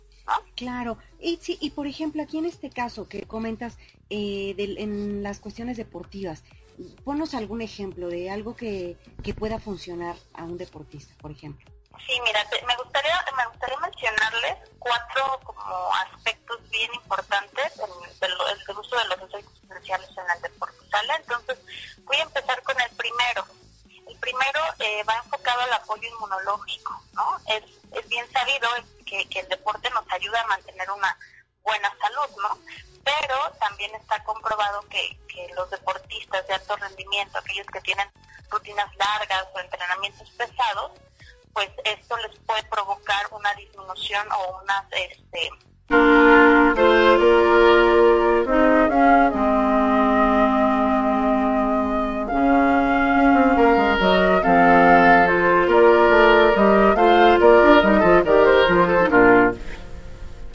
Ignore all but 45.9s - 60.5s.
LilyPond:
<<
  \new Staff \with { instrumentName = "flute" } { \time 4/4 \tempo 4 = 141 ais'2 c''4 d''4~ | d''2 dis''4 f''4 | dis''1~ | dis''2. f''4~ |
f''2. dis''4 | f''2 c''4 d''4~ | d''4 dis''4 f''4 d''4 | dis''4 d''8 c''4. ais'4 | }
  \new Staff \with { instrumentName = "oboe" } { \time 4/4 f'2 c''4 ais'4~ | ais'2 gis'2~ | gis'1~ | gis'1~ |
gis'2 ais'2 | a'2. ais'4~ | ais'2 c''4 ais'4~ | ais'8 a'8 ais'4. a'8 f'4 | }
  \new Staff \with { instrumentName = "clarinet" } { \time 4/4 d'2 f'2~ | f'2 dis'4 cis'4 | c'1~ | c'2. cis'4~ |
cis'2. fis'4 | c'2 f'2~ | f'4 g'4 f'2 | dis'8 f'8 g'4 f'8. dis'16 d'4 | }
  \new Staff \with { instrumentName = "bassoon" } { \time 4/4 ais2 a4 ais4~ | ais2 c'4 cis'4 | gis1~ | gis2. cis4~ |
cis4 cis'8 c'8 ais8 gis8 fis4 | f2. ais4 | a4 g4 a4 ais8 d'8 | g8 f8 dis4 f4 ais,4 | }
>>